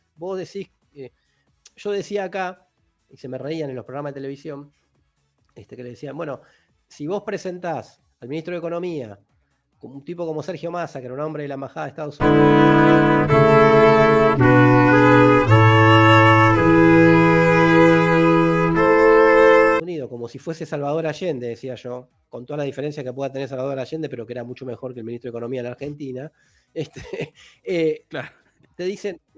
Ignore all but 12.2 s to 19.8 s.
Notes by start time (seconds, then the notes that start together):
12.20 D3 G#3 B3 E4
13.27 C#3 A3 E4 A4
14.37 B2 D4 F#4
14.43 B4
14.92 G#4
15.47 A2 E4 A4 C#5
16.52 E3 G#4 B4
18.74 A3 A4 C5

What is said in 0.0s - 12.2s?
vos decís, eh, yo decía acá, y se me reían en los programas de televisión, este, que le decían, bueno, si vos presentás al ministro de Economía como un tipo como Sergio Massa, que era un hombre de la embajada de Estados